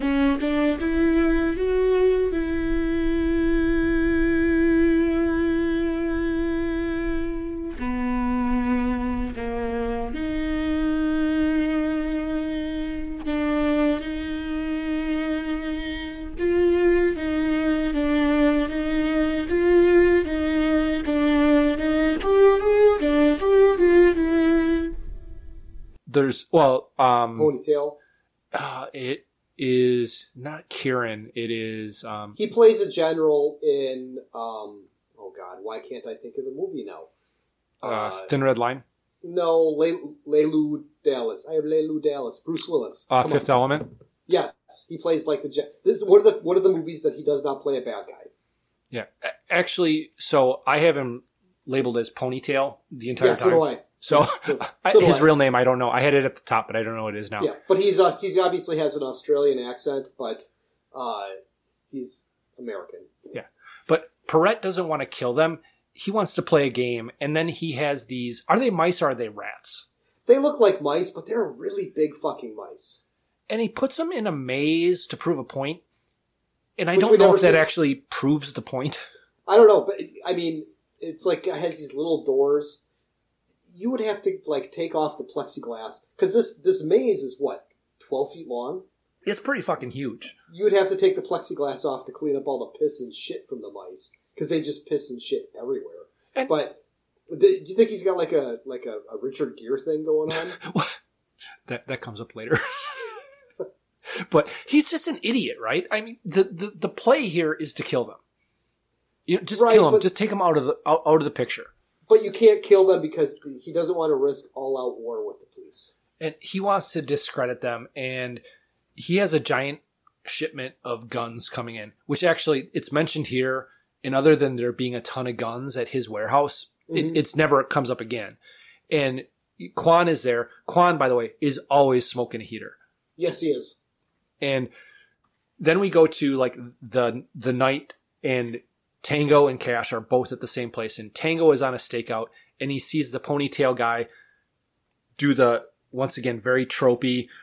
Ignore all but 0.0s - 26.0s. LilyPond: \new Staff \with { instrumentName = "viola" } { \time 4/4 \tempo 4 = 77 cis'8 d'8 e'4 fis'4 e'4~ | e'1~ | e'2 b2 | ais4 dis'2.~ |
dis'4 d'4 dis'2~ | dis'4 f'4 dis'4 d'4 | dis'4 f'4 dis'4 d'4 | dis'8 g'8 gis'8 d'8 g'8 f'8 e'4 | }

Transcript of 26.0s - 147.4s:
there's well, um, Ponytail. Uh, it is not Kieran. It is um, He plays a general in. Um, oh God, why can't I think of the movie now? uh, Thin Red Line, No, Le- Leeloo Dallas. I have Leeloo Dallas. Bruce Willis. uh, Come Fifth on. Element. Yes, he plays like the. Gen- this is one of the one of the movies that he does not play a bad guy. Yeah, actually, so I have him labeled as Ponytail the entire Yeah, so time. do I. So, so- so his I. real name I don't know. I had it at the top, but I don't know what it is now. Yeah, but he's uh, he's obviously has an Australian accent, but uh, he's American. Yeah. But Perret doesn't want to kill them. He wants to play a game, and then he has these. Are they mice or are they rats? They look like mice, but they're really big fucking mice. And he puts them in a maze to prove a point. And I Which don't know if that see. actually proves the point. I don't know, but I mean, it's like it has these little doors. You would have to like take off the plexiglass because this this maze is what twelve feet long. It's pretty fucking huge. You would have to take the plexiglass off to clean up all the piss and shit from the mice because they just piss and shit everywhere. but Do you think he's got like a like a, a Richard Gere thing going on? That that comes up later. but he's just an idiot, right? I mean, the, the, the play here is to kill them. You know, just Right, kill them. Just take them out of the out, out of the picture. But you can't kill them because he doesn't want to risk all out war with the police. And he wants to discredit them, and he has a giant shipment of guns coming in, which actually it's mentioned here. And other than there being a ton of guns at his warehouse, Mhm. it, it's never comes up again. And Quan is there. Quan, by the way, is always smoking a heater. Yes, he is. And then we go to like the the night and Tango and Cash are both at the same place and Tango is on a stakeout and he sees the ponytail guy do the once again very tropey